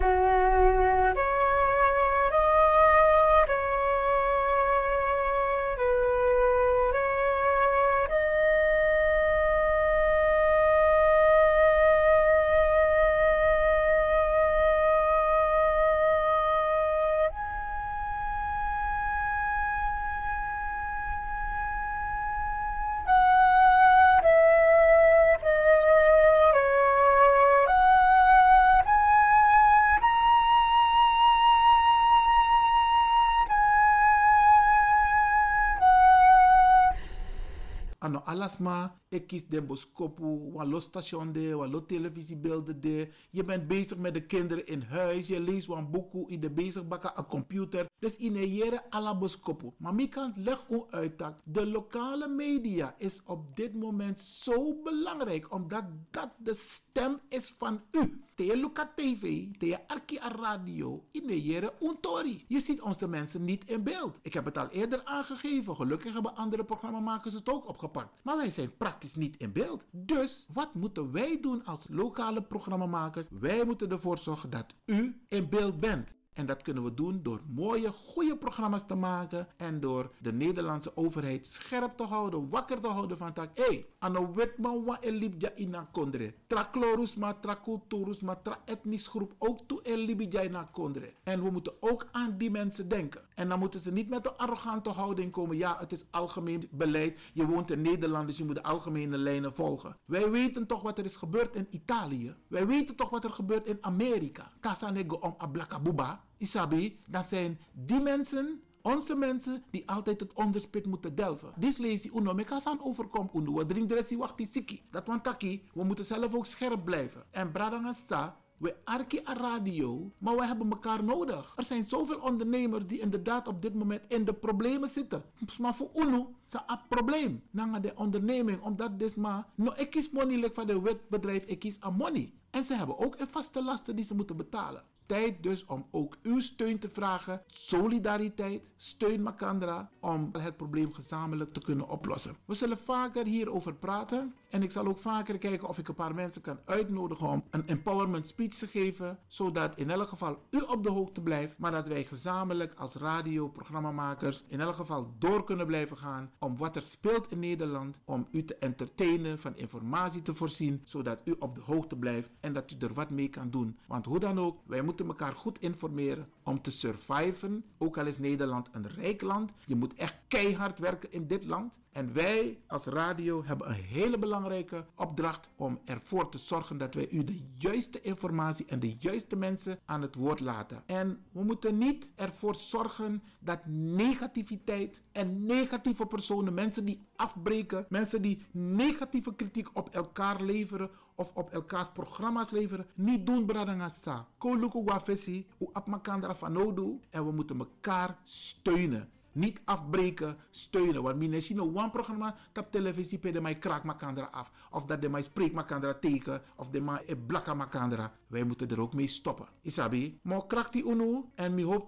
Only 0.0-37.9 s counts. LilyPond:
\new Staff \with { instrumentName = "flute" } { \time 4/4 \tempo 4 = 52 fis'4 cis''4 dis''4 cis''4~ | cis''4 b'4 cis''4 dis''4~ | dis''1~ | dis''2. gis''4~ |
gis''1 | fis''4 e''4 dis''4 cis''4 | fis''4 gis''4 ais''2~ | ais''4 gis''2 fis''4 | }